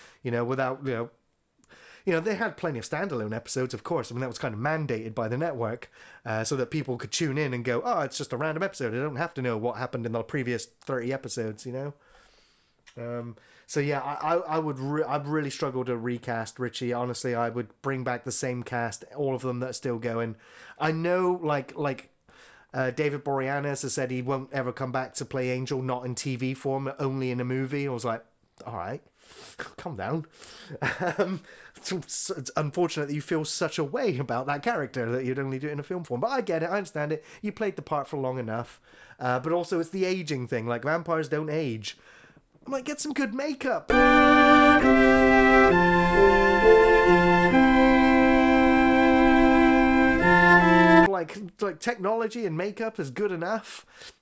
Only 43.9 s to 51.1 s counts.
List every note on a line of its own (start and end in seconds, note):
43.90 44.80 B3
43.90 44.80 D4
43.90 44.79 D5
43.90 44.81 G5
44.79 45.68 C4
44.79 45.71 G4
44.79 51.06 C5
44.79 45.70 E5
45.68 46.13 F3
45.68 47.50 F4
45.68 47.50 A5
46.15 46.60 G3
46.61 47.06 A3
47.06 47.50 F3
47.50 50.19 C4
47.50 50.19 E4
47.50 50.20 G5
50.19 51.06 F3
50.19 50.60 F4
50.19 51.06 A5
50.60 51.04 E4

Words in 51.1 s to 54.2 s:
Like, like technology and makeup is good enough.